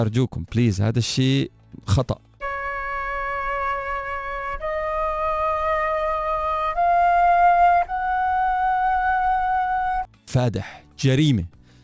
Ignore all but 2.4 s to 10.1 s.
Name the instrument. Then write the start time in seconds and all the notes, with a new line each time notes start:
flute
2.40 C#5
4.59 D#5
6.74 F5
7.86 F#5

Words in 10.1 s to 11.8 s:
فادح جريمة.